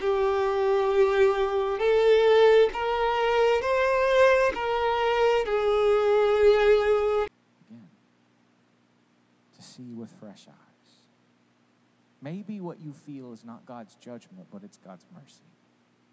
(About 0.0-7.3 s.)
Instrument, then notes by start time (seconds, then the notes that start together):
violin
0.00 G4
1.79 A4
2.73 A#4
3.61 C5
4.54 A#4
5.45 G#4